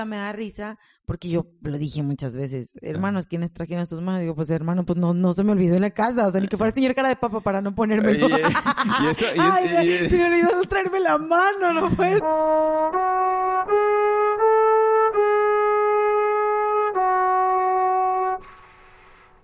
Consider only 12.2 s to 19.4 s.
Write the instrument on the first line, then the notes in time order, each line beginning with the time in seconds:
trombone
12.20 D#4
12.92 F#4
13.68 G#4
14.38 A4
15.13 G#4
16.94 F#4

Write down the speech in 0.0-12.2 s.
me da risa porque yo lo dije muchas veces. Hermanos, ¿quiénes trajeron sus manos? Digo, pues hermano, pues no, no se me olvidó en la casa, o sea, ni que fuera el señor cara de papa para no ponérmelo. Y- y eso- y- Ay, y- se me olvidó no traerme la mano, no puede